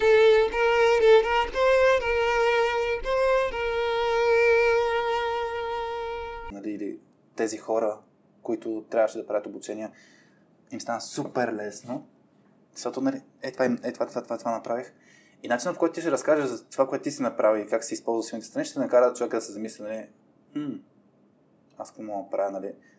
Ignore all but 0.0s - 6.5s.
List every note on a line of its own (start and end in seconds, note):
0.00 0.49 A4
0.51 1.00 A#4
1.00 1.22 A4
1.22 1.47 A#4
1.54 2.00 C5
2.00 3.00 A#4
3.04 3.51 C5
3.51 6.50 A#4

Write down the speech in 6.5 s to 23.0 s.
нали, или тези хора, които трябваше да правят обучения, им стана супер лесно, защото, нали, е, това, е, това, това, това, това направих. И начинът, по който ти ще разкажеш за това, което ти си направил и как си използвал силните страни, ще накара човека да се замисли, нали, аз какво мога да правя, нали.